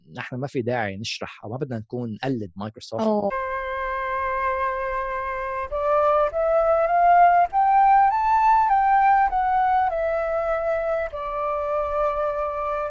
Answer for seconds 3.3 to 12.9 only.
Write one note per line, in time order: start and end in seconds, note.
3.30 5.69 C5
5.70 6.30 D5
6.31 6.86 E5
6.86 7.46 F5
7.52 8.10 G5
8.10 8.69 A5
8.69 9.29 G5
9.29 9.89 F#5
9.89 11.09 E5
11.12 12.90 D5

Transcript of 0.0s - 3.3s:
نحن ما في داعي نشرح أو ما بدنا نكون نقلد مايكروسوفت.